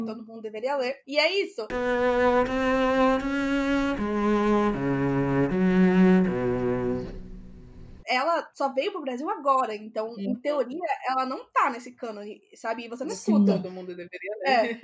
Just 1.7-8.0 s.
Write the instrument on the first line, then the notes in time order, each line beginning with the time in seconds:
cello
1.70 B3
2.47 C4
3.20 C#4
3.98 G#3
4.73 C#3
5.50 F#3
6.27 B2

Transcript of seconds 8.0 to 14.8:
Ela só veio pro Brasil agora. Então, Sim. em teoria, ela não tá nesse cânone, sabe? E você não escuta. Todo mundo deveria ler.